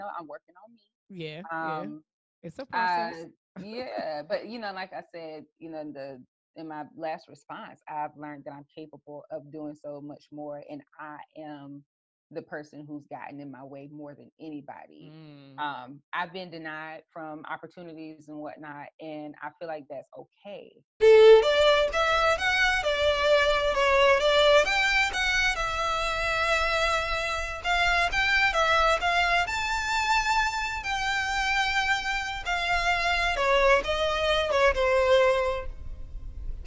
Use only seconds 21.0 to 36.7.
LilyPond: \new Staff \with { instrumentName = "violin" } { \time 4/4 \tempo 4 = 131 a'4 d''4 e''4 fis''4 | d''2 cis''4 d''4 | g''4 fis''4 e''2~ | e''2~ e''8 f''4 g''8~ |
g''8 e''4 f''4 a''4.~ | a''4. g''2~ g''8~ | g''4 f''2 cis''4 | dis''4. cis''8 c''2 | }